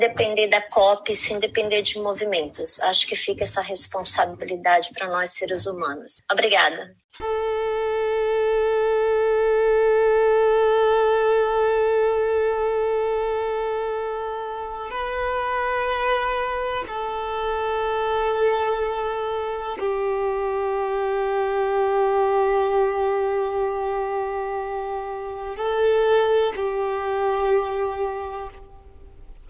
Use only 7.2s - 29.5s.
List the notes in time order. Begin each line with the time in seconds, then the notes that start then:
7.20 A4
14.90 B4
16.87 A4
19.79 G4
25.56 A4
26.56 G4